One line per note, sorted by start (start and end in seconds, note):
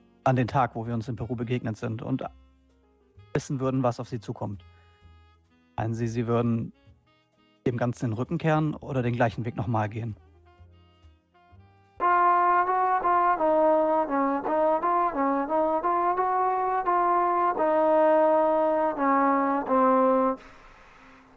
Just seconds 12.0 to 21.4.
12.00 12.66 F4
12.66 13.01 F#4
13.02 13.37 F4
13.37 14.07 D#4
14.07 14.42 C#4
14.47 14.81 D#4
14.81 15.13 F4
15.13 15.48 C#4
15.48 15.82 D#4
15.82 16.16 F4
16.16 16.85 F#4
16.85 17.55 F4
17.57 18.96 D#4
18.96 19.66 C#4
19.67 20.37 C4